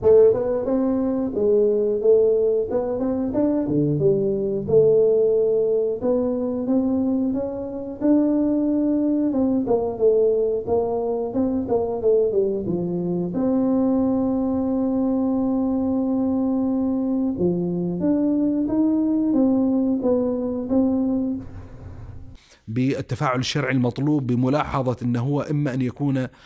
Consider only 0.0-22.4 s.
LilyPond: \new Staff \with { instrumentName = "tuba" } { \time 4/4 \tempo 4 = 90 a8 b8 c'4 gis4 a4 | b8 c'8 d'8 d8 g4 a4~ | a4 b4 c'4 cis'4 | d'2 c'8 ais8 a4 |
ais4 c'8 ais8 a8 g8 f4 | c'1~ | c'2 f4 d'4 | dis'4 c'4 b4 c'4 | }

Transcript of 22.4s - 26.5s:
بالتفاعل الشرعي المطلوب بملاحظة انه هو إما أن يكون